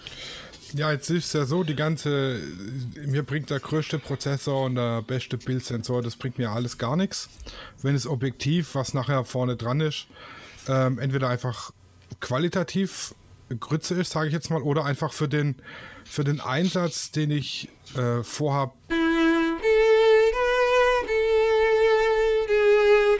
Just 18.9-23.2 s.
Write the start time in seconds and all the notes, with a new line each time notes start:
18.90 E4
19.62 A4
20.32 B4
21.07 A4
22.47 G#4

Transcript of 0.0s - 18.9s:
Ja, jetzt ist es ja so, die ganze, mir bringt der größte Prozessor und der beste Bildsensor, das bringt mir alles gar nichts. Wenn das Objektiv, was nachher vorne dran ist, ähm, entweder einfach qualitativ Grütze ist, sage ich jetzt mal, oder einfach für den, für den Einsatz, den ich äh, vorhabe,